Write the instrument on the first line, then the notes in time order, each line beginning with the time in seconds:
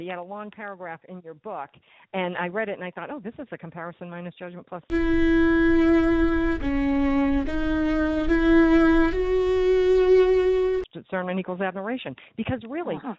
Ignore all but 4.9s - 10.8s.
viola
4.90 E4
6.61 C#4
7.47 D#4
8.28 E4
9.12 F#4